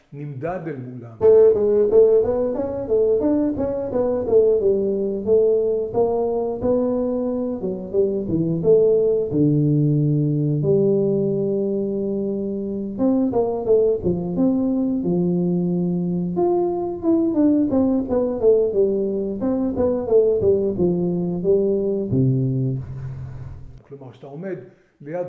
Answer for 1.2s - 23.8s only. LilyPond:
\new Staff \with { instrumentName = "tuba" } { \time 4/4 \tempo 4 = 89 a8 gis8 a8 b8 cis'8 a8 d'8 cis'8 | b8 a8 g4 a4 ais4 | b4. fis8 g8 e8 a4 | d2 g2~ |
g4. c'8 ais8 a8 f8 c'8~ | c'8 f2 f'4 e'8 | d'8 c'8 b8 a8 g4 c'8 b8 | a8 g8 f4 g4 c4 | }